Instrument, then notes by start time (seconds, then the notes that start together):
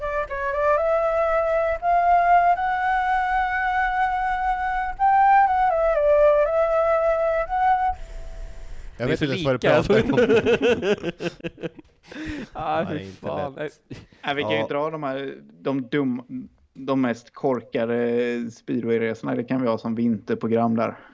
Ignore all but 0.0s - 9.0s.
flute
0.00 D5
0.29 C#5
0.52 D5
0.77 E5
1.81 F5
2.55 F#5
4.98 G5
5.46 F#5
5.70 E5
5.94 D5
6.45 E5
7.45 F#5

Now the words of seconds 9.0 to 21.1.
Jag vet så inte ens vad du alltså. Ah, Nej, fy inte fan. lätt. Nej, vi kan ju dra de här, de dum, de mest korkade speedwayresorna. Det kan vi ha som vinterprogram där.